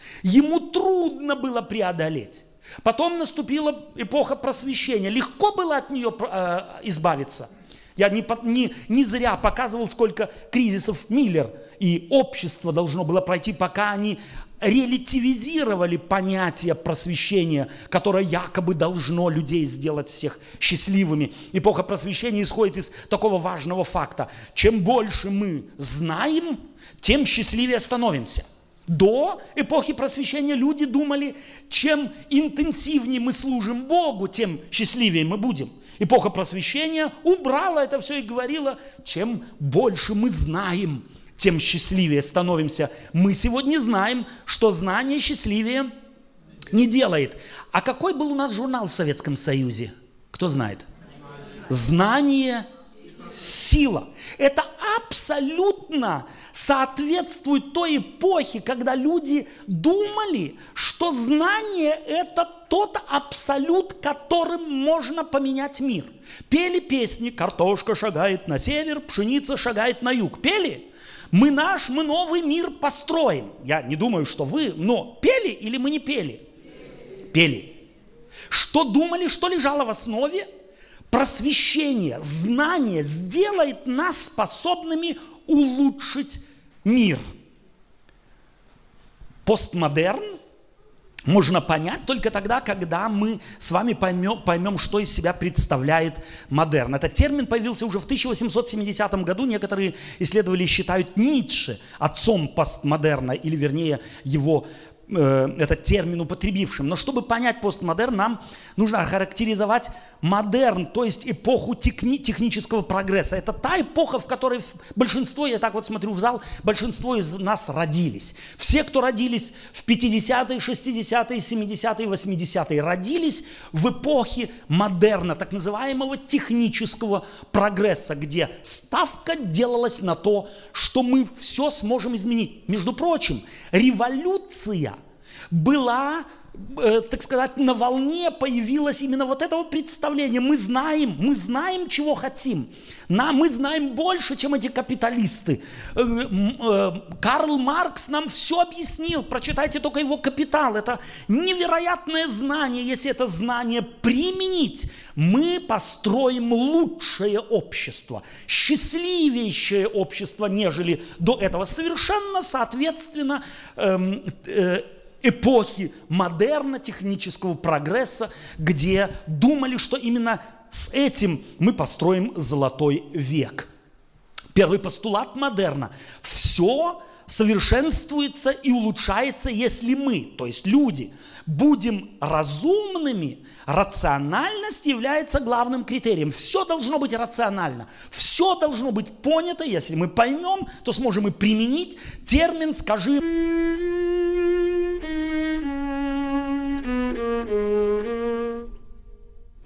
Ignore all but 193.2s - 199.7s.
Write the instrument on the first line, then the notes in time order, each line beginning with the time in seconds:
viola
193.20 E4
193.78 F4
195.02 D#4
195.61 C#4
196.84 B3
197.16 A#3
197.47 G#3
198.04 A#3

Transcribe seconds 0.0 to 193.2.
Ему трудно было преодолеть. Потом наступила эпоха просвещения. Легко было от нее э, избавиться? Я не, не, не зря показывал, сколько кризисов Миллер и общество должно было пройти, пока они релятивизировали понятие просвещения, которое якобы должно людей сделать всех счастливыми. Эпоха просвещения исходит из такого важного факта. Чем больше мы знаем, тем счастливее становимся. До эпохи просвещения люди думали, чем интенсивнее мы служим Богу, тем счастливее мы будем эпоха просвещения убрала это все и говорила, чем больше мы знаем, тем счастливее становимся. Мы сегодня знаем, что знание счастливее не делает. А какой был у нас журнал в Советском Союзе? Кто знает? Знание– сила. Это абсолютно соответствует той эпохе, когда люди думали, что знание– это тот абсолют, которым можно поменять мир. Пели песни «Картошка шагает на север, пшеница шагает на юг». Пели? Мы наш, мы новый мир построим. Я не думаю, что вы, но пели или мы не пели? Пели. Что думали, что лежало в основе? Просвещение, знание сделает нас способными улучшить мир. Постмодерн можно понять только тогда, когда мы с вами поймем, поймем, что из себя представляет модерн. Этот термин появился уже в 1870 году. Некоторые исследователи считают Ницше отцом постмодерна, или вернее его Э, этот термин употребившим. Но чтобы понять постмодерн, нам нужно охарактеризовать модерн, то есть эпоху техни- технического прогресса. Это та эпоха, в которой большинство, я так вот смотрю в зал, большинство из нас родились. Все, кто родились в 50-е, 60-е, 70-е, 80-е, родились в эпохе модерна, так называемого технического прогресса, где ставка делалась на то, что мы все сможем изменить. Между прочим, революция была э, так сказать, на волне появилось именно вот этого представления. Мы знаем, мы знаем, чего хотим. На, мы знаем больше, чем эти капиталисты. Э, э, Карл Маркс нам все объяснил. Прочитайте только его «Капитал». Это невероятное знание. Если это знание применить, мы построим лучшее общество, счастливейшее общество, нежели до этого. Совершенно соответственно эм, э, эпохи модерна, технического прогресса, где думали, что именно с этим мы построим золотой век. Первый постулат модерна. Все совершенствуется и улучшается, если мы, то есть люди, будем разумными, рациональность является главным критерием. Все должно быть рационально, все должно быть понято. Если мы поймем, то сможем и применить термин «скажи